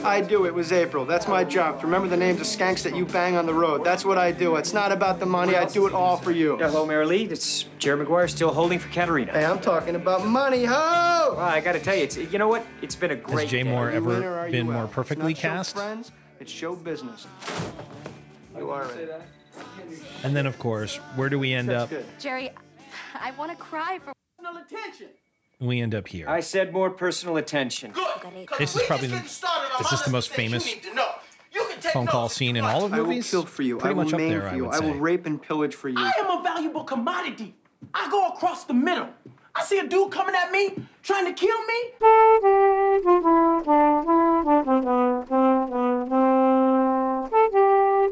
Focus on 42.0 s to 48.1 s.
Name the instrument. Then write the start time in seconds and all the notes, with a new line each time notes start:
saxophone
42.01 A4
42.39 G4
43.01 F4
43.21 E4
43.64 D4
44.04 E4
44.43 D4
44.64 C4
44.83 B3
45.28 C4
45.68 B3
46.07 C4
47.31 A4
47.49 G4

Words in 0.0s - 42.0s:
I do. It was April. That's my job. To remember the names of skanks that you bang on the road. That's what I do. It's not about the money. I do it all for you. Hello, Mary Lee. It's Jerry Maguire still holding for Katerina. Hey, I'm talking about money, ho! Well, I got to tell you, it's you know what? It's been a great Has Jay. Mohr Are you in or ever been you more perfectly It's not show cast? friends. It's show business. You are it. And then, of course, where do we end up? Jerry, I want to cry for. Personal attention. We end up here. I said more personal attention. This is probably the, is the most famous phone call scene in all of I will movies? kill for you. Pretty I will much up maim there, for I you. would I will rape and pillage for you. I am a valuable commodity. I go across the middle. I see a dude coming at me, trying to kill me.